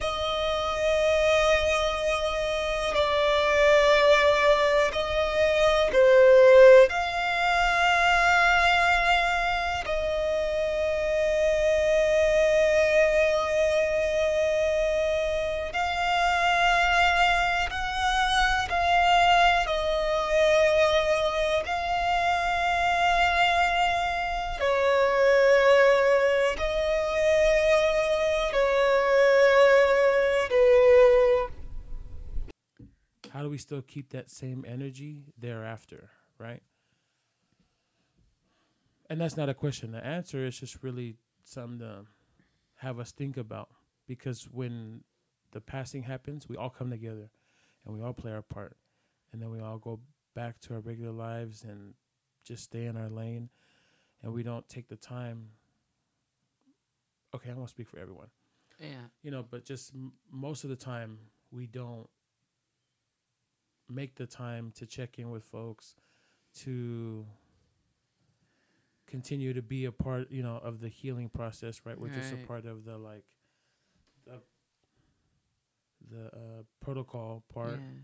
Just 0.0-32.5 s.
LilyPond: \new Staff \with { instrumentName = "violin" } { \time 4/4 \tempo 4 = 61 dis''2. d''4~ | d''4 dis''4 c''4 f''4~ | f''2 dis''2~ | dis''1 |
f''2 fis''4 f''4 | dis''2 f''2~ | f''4 cis''2 dis''4~ | dis''4 cis''2 b'4 | }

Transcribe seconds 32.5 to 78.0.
how do we still keep that same energy thereafter, right? And that's not a question to answer. It's just really something to have us think about because when the passing happens, we all come together and we all play our part. And then we all go back to our regular lives and just stay in our lane. And we don't take the time. Okay, I won't speak for everyone Yeah. you know, but just m- most of the time we don't make the time to check in with folks, to continue to be a part, you know, of the healing process, right? We're just a part of the like the the uh, protocol part, Yeah.